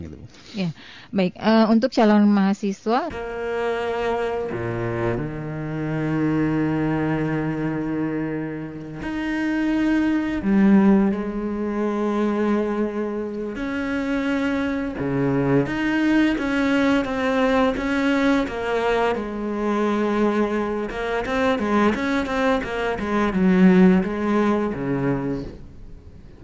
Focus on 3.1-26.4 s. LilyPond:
\new Staff \with { instrumentName = "cello" } { \time 4/4 \tempo 4 = 86 ais2 ais,4 dis4~ | dis1~ | dis8 dis'2 g4 gis8~ | gis2. cis'4~ |
cis'4 cis4 dis'4 cis'4 | c'4 cis'4 ais4 gis4~ | gis4. ais8 c'8 gis8 cis'8 c'8 | ais8 gis8 fis4 gis4 cis4 | }